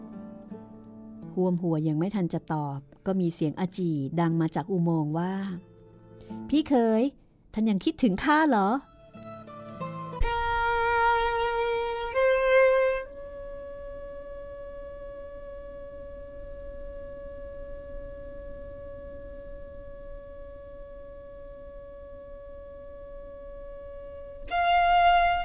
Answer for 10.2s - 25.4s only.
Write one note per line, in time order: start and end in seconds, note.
10.23 12.13 A#4
12.13 13.05 C5
13.05 24.48 C#5
24.50 25.45 F5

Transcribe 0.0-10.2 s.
หวมหัวยังไม่ทันจะตอบ ก็มีเสียงอาจีดังมาจากอุโมงค์ว่าพี่เคยท่านยังคิดถึงข้าเหรอ